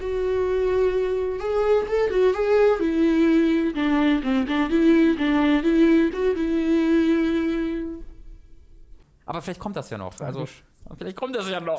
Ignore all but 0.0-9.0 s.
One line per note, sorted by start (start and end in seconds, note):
0.00 1.39 F#4
1.39 1.86 G#4
1.88 2.10 A4
2.10 2.33 F#4
2.34 2.79 G#4
2.79 3.74 E4
3.74 4.22 D4
4.23 4.46 C4
4.48 4.69 D4
4.69 5.17 E4
5.17 5.63 D4
5.63 6.10 E4
6.13 6.35 F#4
6.35 8.01 E4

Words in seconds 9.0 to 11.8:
Aber vielleicht kommt das ja noch. Also, vielleicht kommt das ja noch.